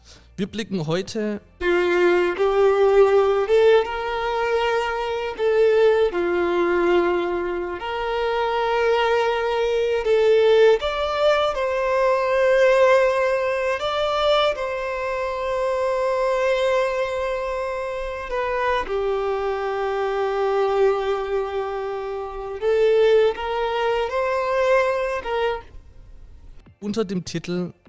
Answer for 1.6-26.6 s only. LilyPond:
\new Staff \with { instrumentName = "violin" } { \time 4/4 \tempo 4 = 80 f'4 g'4. a'8 ais'4~ | ais'4 a'4 f'2~ | f'16 ais'2. a'8.~ | a'16 d''4 c''2~ c''8.~ |
c''16 d''4 c''2~ c''8.~ | c''2~ c''16 b'8. g'4~ | g'1 | a'4 ais'4 c''4. ais'8 | }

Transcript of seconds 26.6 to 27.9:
unter dem Titel